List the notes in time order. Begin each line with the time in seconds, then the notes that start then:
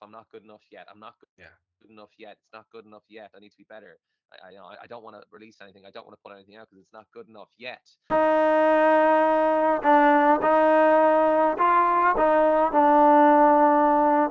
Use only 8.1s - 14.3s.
8.10 D#4
9.82 D4
10.42 D#4
11.58 F4
12.17 D#4
12.72 D4